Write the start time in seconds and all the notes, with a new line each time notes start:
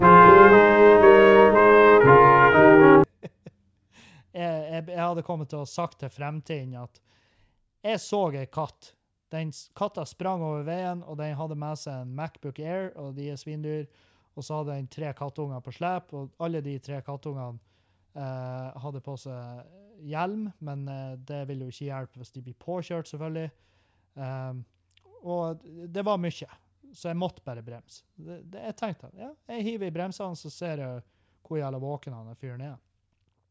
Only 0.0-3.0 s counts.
0.00 F3 F4 G#4 C5
0.26 G3
0.50 G#3 D#4
1.00 G3 A#4 C#5
1.50 G#3 G#4 C5
1.99 C#3 A#4
2.06 F4
2.52 D#3 D#4 G4
2.80 C#4